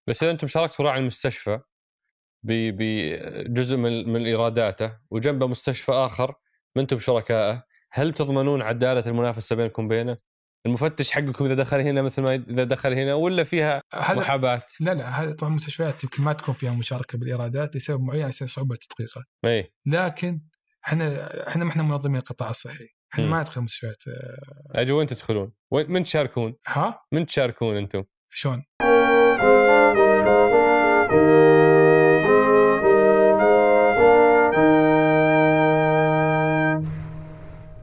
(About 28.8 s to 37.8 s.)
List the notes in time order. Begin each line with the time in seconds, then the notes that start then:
28.80 A#3 C#4 A#4 G5
29.37 G#3 C4 C5 F5
29.66 D4
29.93 G3 D#4 A#4 D#5
30.23 G#3 C5 F5
30.50 A#3 D4 A#4
30.79 G#4
31.08 D#3 A#3 G4 D#5
32.22 G#3 C4 G#4
32.80 G3 D#4 A#4
33.38 G#3 C5 F5
33.95 A#3 D4 A#4
34.51 D#3 D#4 G5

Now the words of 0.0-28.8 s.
بس إذا أنتم شاركتوا راعي المستشفى بجزء من من إيراداته وجنبه مستشفى آخر ما أنتم شركائه؟ هل تضمنون عدالة المنافسة بينكم وبينه؟ المفتش حقكم إذا دخل هنا مثل ما إذا دخل هنا ولا فيها محاباة؟ لا لا هذا طبعا مستشفيات يمكن ما تكون فيها مشاركة بالإيرادات لسبب معين يصير صعوبة تدقيقها إي لكن إحنا إحنا ما إحنا منظمين القطاع الصحي إحنا. ما ندخل مستشفيات آه، أجي وين تدخلون؟ وين من تشاركون؟ ها من تشاركون أنتم؟ شلون